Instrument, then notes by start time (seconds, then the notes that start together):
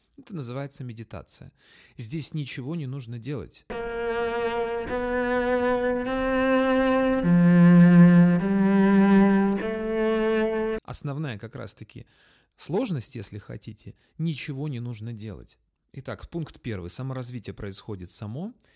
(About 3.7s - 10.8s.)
cello
3.70 A#3
4.89 B3
6.06 C4
7.23 F3
8.39 G3
9.61 A3